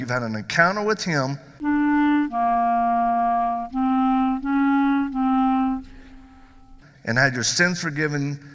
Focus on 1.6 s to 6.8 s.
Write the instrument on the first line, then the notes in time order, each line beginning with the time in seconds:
clarinet
1.60 D4
2.28 A#3
3.70 C4
4.40 C#4
5.10 C4